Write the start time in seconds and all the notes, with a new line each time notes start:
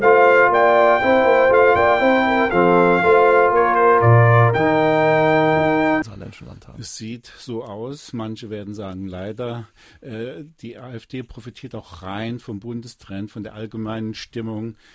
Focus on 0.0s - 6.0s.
0.00 A3 F4 C5 F5
0.49 A#3 D5 G5
1.01 C4 E4 C5
1.24 A#3
1.49 A3 F4 F5
1.75 A#3 D5 G5
1.99 C4 E4 C5
2.27 A#4
2.50 F3 C4 A4 F5
3.02 A3 F4 C5
3.50 A#3 A#4 C#5
3.75 C5
4.01 A#2 D5
4.53 D#3 D#4 G5
5.56 D#4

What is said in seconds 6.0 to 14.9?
saarländischen Landtag. Es sieht so aus. Manche werden sagen, leider. Äh, die AfD profitiert auch rein vom Bundestrend, von der allgemeinen Stimmung,